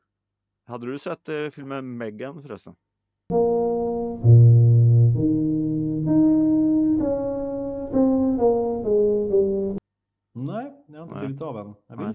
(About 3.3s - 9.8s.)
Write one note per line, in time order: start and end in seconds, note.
3.30 4.22 A#3
4.22 5.14 A#2
5.14 6.06 D#3
6.06 6.98 D#4
6.99 7.92 C#4
7.92 8.38 C4
8.38 8.83 A#3
8.83 9.30 G#3
9.30 9.76 G3